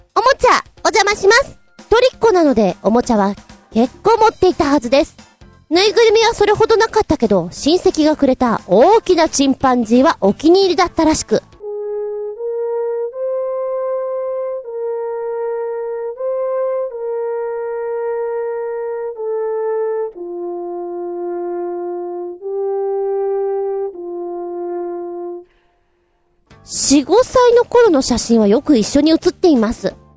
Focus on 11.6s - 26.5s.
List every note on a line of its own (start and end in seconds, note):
11.60 12.36 G#4
12.36 13.12 A#4
13.12 14.64 C5
14.64 16.16 A#4
16.16 16.91 C5
16.91 19.15 A#4
19.15 20.10 A4
20.15 22.40 F4
22.40 23.92 G4
23.93 25.45 F4